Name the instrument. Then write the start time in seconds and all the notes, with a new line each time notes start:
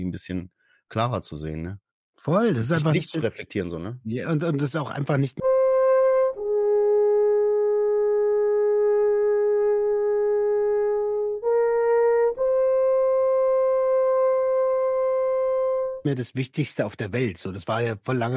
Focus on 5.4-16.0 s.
horn
5.40 C5
6.36 G#4
11.42 A#4
12.37 C5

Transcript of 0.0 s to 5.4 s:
ein bisschen klarer zu sehen, ne? Voll, das ist einfach Nicht zu reflektieren, so, ne? ja, und, und das ist auch einfach nicht